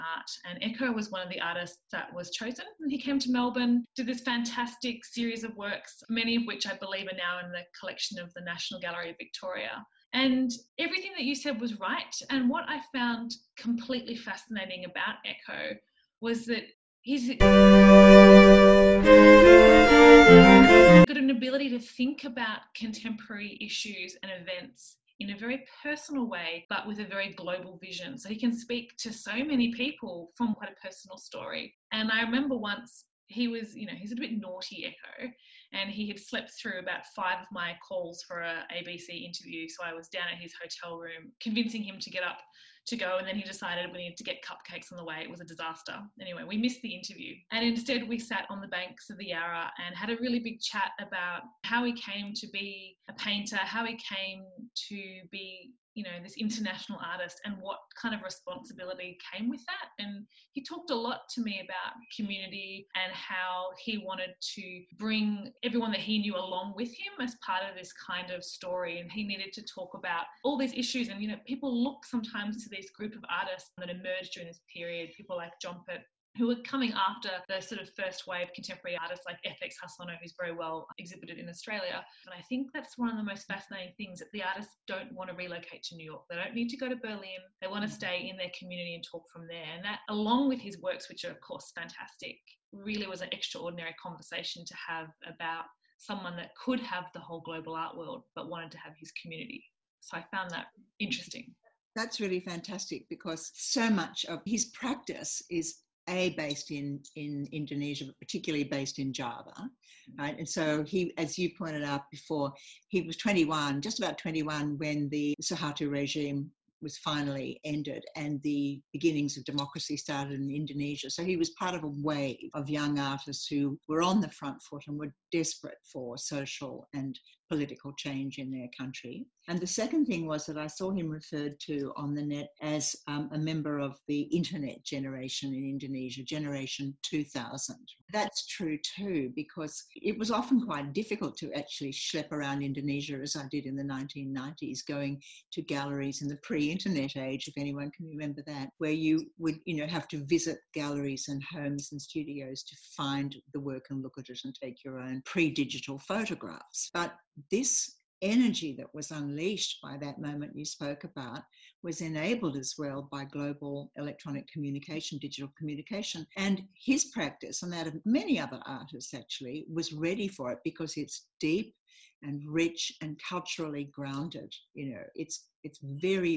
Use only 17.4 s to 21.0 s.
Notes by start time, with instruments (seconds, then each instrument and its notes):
17.40 cello G3, viola G4, violin B4 D5
19.03 cello G#3, viola D#4, violin C5
19.41 cello A3, viola F4, violin F5
19.67 viola D#4
19.86 cello A#3, viola D4, violin A#4
20.25 cello F3, viola C4, violin A4
20.43 cello G3, violin A#4
20.66 cello A3, viola F4, violin C5
20.87 cello F3, viola D#4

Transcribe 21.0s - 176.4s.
got an ability to think about contemporary issues and events in a very personal way, but with a very global vision. So he can speak to so many people from quite a personal story. And I remember once he was, you know, he's a bit naughty Eko, and he had slept through about five of my calls for a ABC interview. So I was down at his hotel room, convincing him to get up to go. And then he decided we needed to get cupcakes on the way. It was a disaster. Anyway, we missed the interview. And instead, we sat on the banks of the Yarra and had a really big chat about how he came to be a painter, how he came to be you know this international artist and what kind of responsibility came with that and he talked a lot to me about community and how he wanted to bring everyone that he knew along with him as part of this kind of story and he needed to talk about all these issues and you know people look sometimes to this group of artists that emerged during this period people like Jompet who were coming after the sort of first wave contemporary artists like FX Harsono, who's very well exhibited in Australia. And I think that's one of the most fascinating things that the artists don't want to relocate to New York. They don't need to go to Berlin. They want to stay in their community and talk from there. And that, along with his works, which are, of course, fantastic, really was an extraordinary conversation to have about someone that could have the whole global art world but wanted to have his community. So I found that interesting. That's really fantastic because so much of his practice is a based in in Indonesia, but particularly based in Java, mm. right? And so he, as you pointed out before, he was 21, just about 21, when the Suharto regime was finally ended and the beginnings of democracy started in Indonesia. So he was part of a wave of young artists who were on the front foot and were desperate for social and political change in their country. And the second thing was that I saw him referred to on the net as um, a member of the internet generation in Indonesia, Generation 2000. That's true too, because it was often quite difficult to actually schlep around Indonesia as I did in the 1990s, going to galleries in the pre internet age, if anyone can remember that, where you would you know, have to visit galleries and homes and studios to find the work and look at it and take your own pre digital photographs. But this energy that was unleashed by that moment you spoke about was enabled as well by global electronic communication, digital communication. And his practice, and that of many other artists actually, was ready for it because it's deep and rich and culturally grounded. You know, it's it's very,